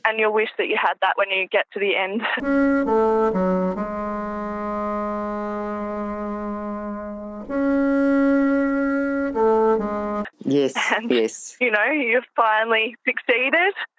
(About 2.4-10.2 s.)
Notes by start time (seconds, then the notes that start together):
2.40 C#4
2.85 A3
3.32 F#3
3.75 G#3
7.48 C#4
9.34 A3
9.78 G#3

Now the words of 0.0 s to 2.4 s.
And you'll wish that you had that when you get to the end.